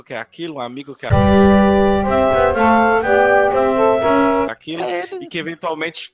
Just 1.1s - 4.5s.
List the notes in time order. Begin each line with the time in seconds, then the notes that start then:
1.10 G3 G4 B4 D5
2.02 C4 C5
2.09 E5
2.34 B3
2.53 A3 A4 F5
3.01 B3 G4 D5 G5
3.51 C4 C5 E5
3.75 A4
4.00 C#4 A#4 E5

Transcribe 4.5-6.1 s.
aquilo, É, ele- e que eventualmente